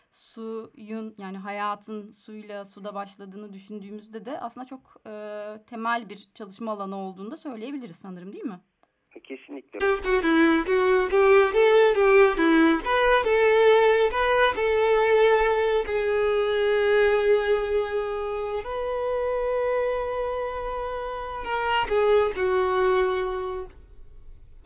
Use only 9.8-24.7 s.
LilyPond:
\new Staff \with { instrumentName = "violin" } { \time 4/4 \tempo 4 = 139 g'8 fis'8 e'4 fis'4 g'4 | a'4 g'4 e'4 b'4 | a'2 b'4 a'4~ | a'2 gis'2~ |
gis'1~ | gis'8 b'2.~ b'8~ | b'2. ais'4 | gis'4 fis'2. | }